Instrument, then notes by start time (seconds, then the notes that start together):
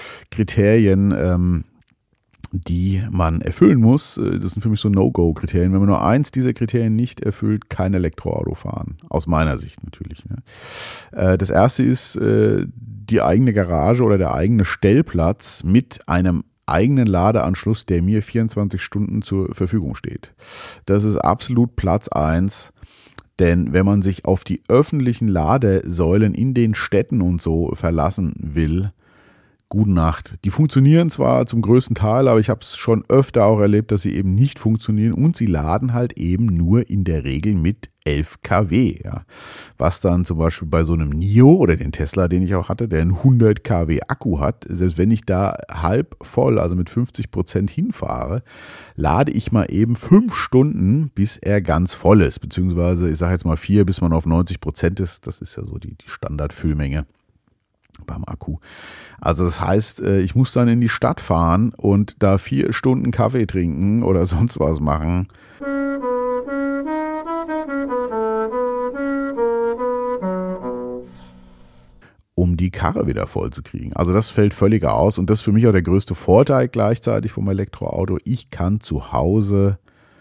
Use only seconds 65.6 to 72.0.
bassoon
65.60 C#4
65.99 B3
66.45 C#4
66.84 D#4
67.24 E4
67.47 D#4
67.66 C#4
67.87 B3
68.09 A3
68.49 B3
68.92 C#4
69.35 A#3
69.76 B3
70.21 F#3
70.59 B2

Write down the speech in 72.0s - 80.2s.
um die Karre wieder voll zu kriegen. Also das fällt völlig aus und das ist für mich auch der größte Vorteil gleichzeitig vom Elektroauto. Ich kann zu Hause